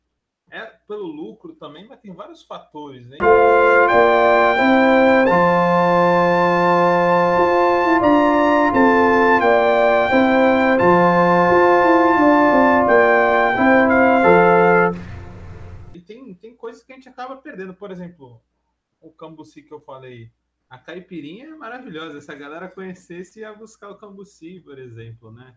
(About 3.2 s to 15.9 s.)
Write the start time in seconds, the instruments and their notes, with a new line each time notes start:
3.20 tuba A3, trombone F4, horn C5, trumpet F5
3.88 tuba A#3, horn D5, trumpet G5
4.56 tuba C4, trombone E4, horn C5
5.25 tuba F3, trombone F4, trumpet A5
7.36 tuba F4
7.84 tuba E4
7.99 tuba D4, horn D5, trumpet A#5
8.73 tuba C4, horn A4, trumpet A5
9.40 tuba A#3, horn D5, trumpet G5
10.10 tuba C4, trombone E4, horn C5
10.78 tuba F3, trombone F4, trumpet A5
11.50 tuba F4
11.83 tuba E4
12.16 tuba D4, horn D5
12.51 tuba C4
12.87 tuba A#3, trumpet G5
13.56 tuba C4, trombone E4, horn C5
13.89 trumpet F5
14.23 tuba F3, trombone A4